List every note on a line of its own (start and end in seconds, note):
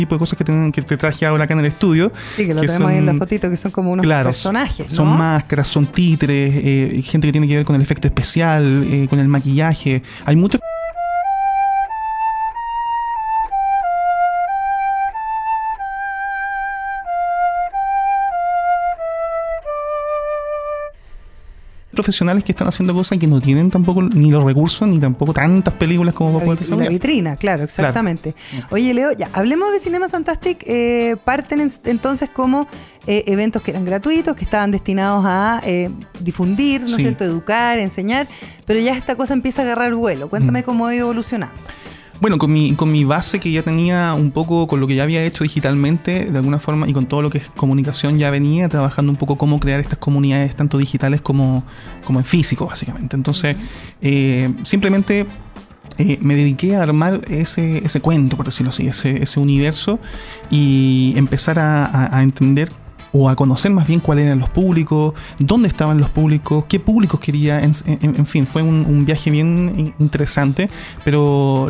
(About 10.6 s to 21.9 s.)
10.60 10.92 E5
10.94 11.22 F5
11.22 11.87 G5
11.88 12.52 A5
12.53 13.15 A#5
13.15 13.47 A5
13.50 13.82 G5
13.82 14.47 F5
14.47 15.11 G5
15.12 15.77 A5
15.77 17.04 G5
17.04 17.69 F5
17.72 18.31 G5
18.31 18.95 F5
18.96 19.61 E5
19.64 20.93 D5